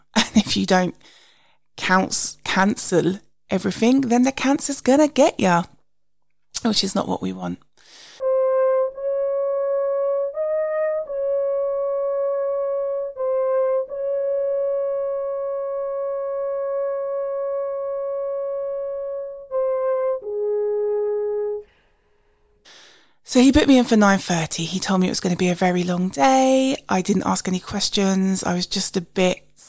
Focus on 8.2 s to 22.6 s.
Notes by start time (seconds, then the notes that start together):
8.20 C5
8.94 C#5
10.34 D#5
11.06 C#5
13.16 C5
13.88 C#5
19.50 C5
20.22 G#4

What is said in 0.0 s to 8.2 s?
And if you don't counts, cancel everything, then the cancer's gonna get you, which is not what we want.